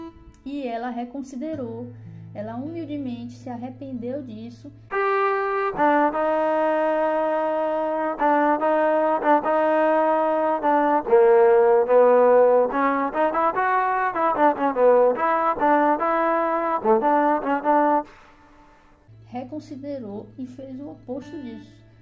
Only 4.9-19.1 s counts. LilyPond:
\new Staff \with { instrumentName = "trombone" } { \time 4/4 \tempo 4 = 146 g'2 d'4 dis'4~ | dis'1 | d'4 dis'4. d'8 dis'4~ | dis'2 d'4 ais4~ |
ais4 b2 cis'4 | dis'8 e'8 fis'4. e'8 d'8 cis'8 | b4 e'4 d'4 e'4~ | e'4 a8 d'4 cis'8 d'4 | }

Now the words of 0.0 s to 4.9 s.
e ela reconsiderou. Ela humildemente se arrependeu disso,